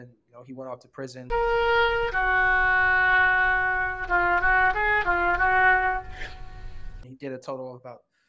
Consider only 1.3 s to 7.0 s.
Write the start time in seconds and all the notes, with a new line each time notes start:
1.30 A#4
2.12 F#4
4.08 F4
4.40 F#4
4.74 G#4
5.05 F4
5.38 F#4